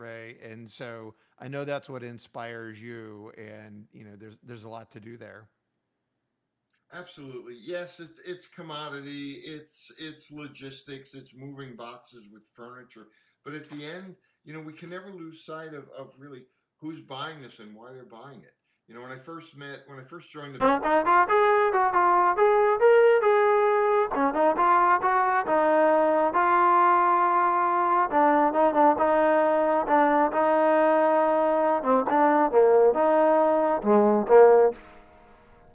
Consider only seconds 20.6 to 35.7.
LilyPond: \new Staff \with { instrumentName = "trombone" } { \time 4/4 \tempo 4 = 136 cis'8 dis'8 f'8 gis'4 fis'8 f'4 | gis'4 ais'4 gis'2 | cis'8 dis'8 f'4 fis'4 dis'4~ | dis'4 f'2.~ |
f'4 d'4 dis'8 d'8 dis'4~ | dis'4 d'4 dis'2~ | dis'4. c'8 d'4 ais4 | dis'2 gis4 ais4 | }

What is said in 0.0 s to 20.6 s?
Ray? And so I know that's what inspires you, and you know, there's there's a lot to do there. Absolutely. Yes, it's it's commodity, it's it's logistics, it's moving boxes with furniture. But at the end, you know, we can never lose sight of, of really who's buying this and why they're buying it. You know, when I first met when I first joined the